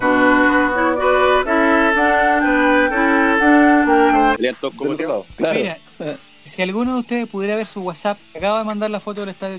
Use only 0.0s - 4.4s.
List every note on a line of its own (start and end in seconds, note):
0.00 0.47 B2
0.00 0.74 D4
0.00 0.96 F#4
0.00 0.73 B4
0.47 1.44 B3
0.73 0.96 E4
0.73 0.94 C#5
0.94 1.45 F#4
0.94 1.45 B4
0.94 1.43 D5
1.44 1.92 C#4
1.44 1.94 E4
1.44 2.42 A4
1.44 1.94 E5
1.95 2.91 D4
1.95 2.43 D4
1.95 2.40 F#5
2.40 2.90 B3
2.40 2.90 B4
2.40 3.37 G5
2.90 3.38 C#4
2.90 3.40 E4
2.90 3.86 A4
3.37 3.85 D4
3.37 4.36 D4
3.37 3.86 F#5
3.85 4.09 A#3
3.85 4.13 A#4
3.85 4.35 G5
4.11 4.35 A3
4.11 4.36 C5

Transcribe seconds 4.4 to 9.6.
Todos como. Claro. Mira, si alguno de ustedes pudiera ver su WhatsApp, acaba de mandar la foto del estadio